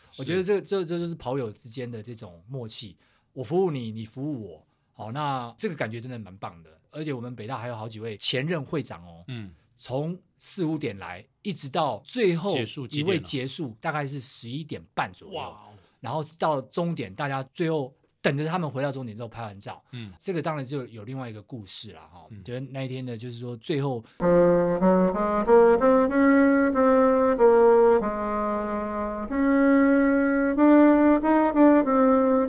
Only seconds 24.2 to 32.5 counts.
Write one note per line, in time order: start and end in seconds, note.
24.20 24.80 F3
24.80 25.12 F#3
25.13 25.45 G#3
25.46 25.78 A#3
25.79 26.08 C4
26.08 26.72 C#4
26.73 27.37 C4
27.37 28.00 A#3
28.00 29.28 G#3
29.29 30.56 C#4
30.56 31.20 D4
31.22 31.53 D#4
31.53 31.84 D4
31.84 32.48 C4